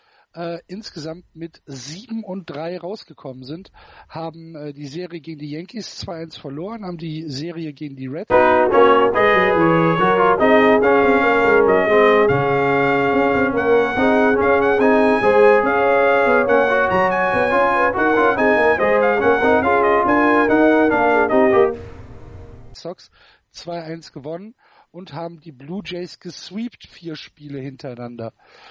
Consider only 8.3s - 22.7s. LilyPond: <<
  \new Staff \with { instrumentName = "trumpet" } { \time 4/4 \tempo 4 = 143 b'4 cis''4 dis''4 cis''4~ | cis''4 dis''4 f''2 | dis''4. f''2~ f''8~ | f''8 fis''2 f''8 fis''8 gis''8~ |
gis''4. f''2 fis''8~ | fis''8 ais''8 gis''2 fis''4 | gis''4 dis''8 f''8 fis''4 f''8 dis''8 | gis''4 fis''4 f''4 dis''4 | }
  \new Staff \with { instrumentName = "horn" } { \time 4/4 fis'2 b'2 | ais'4 gis'2 ais'4~ | ais'8 gis'2.~ gis'8~ | gis'8 ais'4 gis'2~ gis'8~ |
gis'8 c''4 cis''2~ cis''8~ | cis''2~ cis''8 b'8 ais'4 | gis'8 ais'8 c''4 ais'4 gis'4 | ais'2~ ais'8 gis'8 g'4 | }
  \new Staff \with { instrumentName = "trombone" } { \time 4/4 dis'4 cis'4 gis'2 | fis'8 f'8 dis'4 cis'2~ | cis'8 c'4 cis'2~ cis'8~ | cis'4. dis'4 cis'4 dis'8~ |
dis'8 gis'2. cis'8 | fis'2 f'4 fis'8 f'8 | dis'4 gis'4 cis'8 dis'8 f'4~ | f'4 dis'4 d'4 dis'8 g'8 | }
  \new Staff \with { instrumentName = "tuba" } { \time 4/4 b4 ais4 gis8 fis8 e4 | fis4 c'4 cis'8 c'8 ais8 gis8 | fis8 gis4 cis2 cis'8 | c'8 ais4 c'4 cis'4 c'8~ |
c'8 gis4 cis'4. b8 ais8~ | ais8 fis4 b8 cis'4 dis'8 cis'8 | c'8 ais8 gis4 ais8 c'8 cis'4 | d'4 dis'4 ais4 c'8 ais8 | }
>>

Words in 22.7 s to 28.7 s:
Sox 2-1 gewonnen und haben die Blue Jays gesweept vier Spiele hintereinander.